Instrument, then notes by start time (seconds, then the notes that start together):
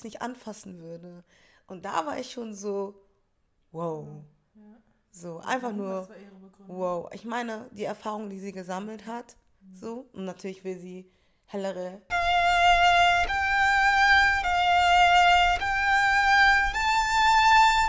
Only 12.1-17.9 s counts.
violin
12.10 F5
13.28 G5
14.43 F5
15.60 G5
16.73 A5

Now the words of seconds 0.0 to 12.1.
es nicht anfassen würde. Und da war ich schon so, wow. Ja. So, einfach nur, wow. Ich meine, die Erfahrung, die sie gesammelt hat, mhm. so, und natürlich will sie hellere